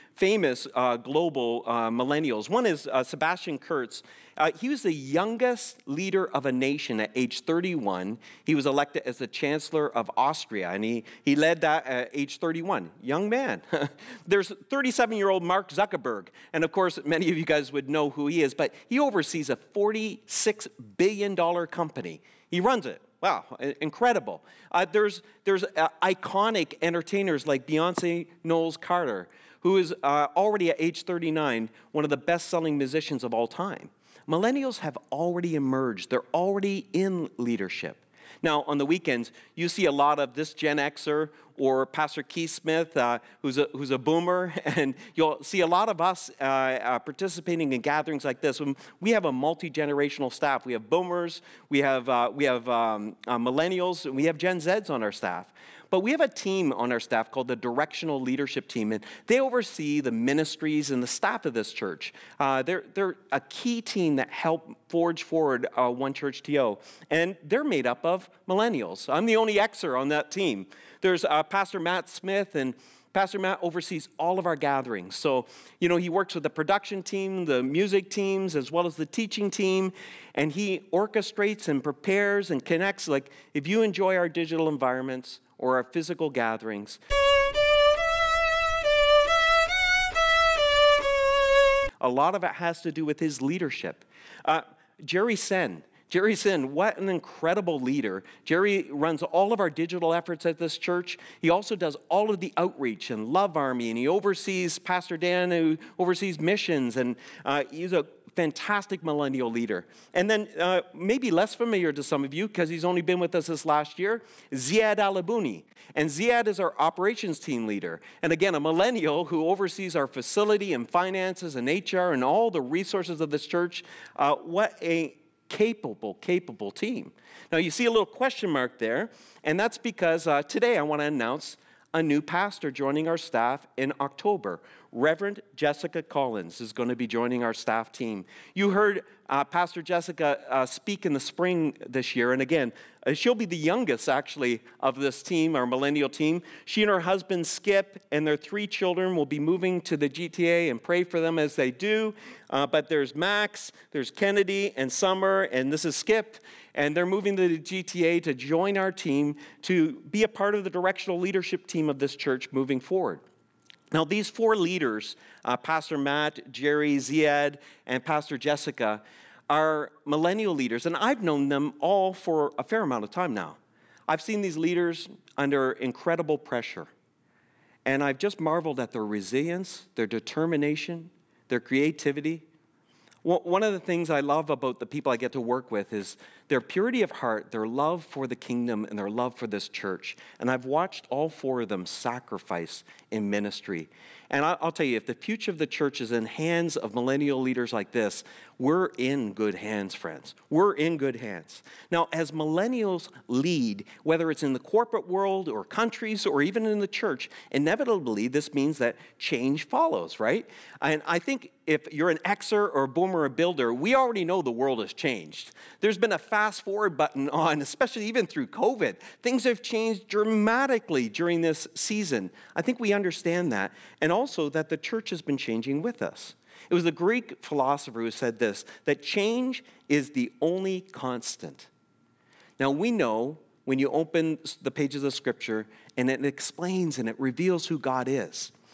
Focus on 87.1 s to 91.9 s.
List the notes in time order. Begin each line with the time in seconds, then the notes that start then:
87.10 C#5
87.54 D5
87.96 E5
88.83 D5
89.27 E5
89.68 F#5
90.14 E5
90.57 D5
91.01 C#5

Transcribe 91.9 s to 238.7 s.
A lot of it has to do with his leadership. Uh, Jerry Sen. Jerry Sen, what an incredible leader. Jerry runs all of our digital efforts at this church. He also does all of the outreach and Love Army, and he oversees Pastor Dan, who oversees missions, and uh, he's a fantastic millennial leader. And then, uh, maybe less familiar to some of you because he's only been with us this last year, Ziad Alabuni. And Ziad is our operations team leader. And again, a millennial who oversees our facility and finances and HR and all the resources of this church. Uh, what a capable, capable team. Now, you see a little question mark there, and that's because uh, today I want to announce a new pastor joining our staff in October. Reverend Jessica Collins is going to be joining our staff team. You heard uh, Pastor Jessica uh, speak in the spring this year, and again, uh, she'll be the youngest actually of this team, our millennial team. She and her husband Skip and their three children will be moving to the GTA and pray for them as they do. Uh, but there's Max, there's Kennedy, and Summer, and this is Skip, and they're moving to the GTA to join our team to be a part of the directional leadership team of this church moving forward. Now, these four leaders, uh, Pastor Matt, Jerry, Ziad, and Pastor Jessica, are millennial leaders, and I've known them all for a fair amount of time now. I've seen these leaders under incredible pressure, and I've just marveled at their resilience, their determination, their creativity. One of the things I love about the people I get to work with is their purity of heart, their love for the kingdom, and their love for this church. And I've watched all four of them sacrifice in ministry. And I'll tell you, if the future of the church is in hands of millennial leaders like this, we're in good hands, friends. We're in good hands. Now, as millennials lead, whether it's in the corporate world or countries or even in the church, inevitably this means that change follows, right? And I think if you're an Xer or a boomer or a builder, we already know the world has changed. There's been a fast forward button on, especially even through COVID. Things have changed dramatically during this season. I think we understand that. And also that the church has been changing with us. It was the Greek philosopher who said this that change is the only constant. Now we know when you open the pages of Scripture and it explains and it reveals who God is.